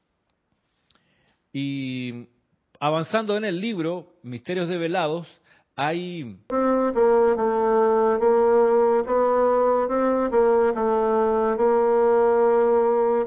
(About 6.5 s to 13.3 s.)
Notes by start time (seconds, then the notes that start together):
6.50 C4
6.94 A#3
7.36 A3
8.19 A#3
9.06 B3
9.88 C4
10.31 A#3
10.74 A3
11.56 A#3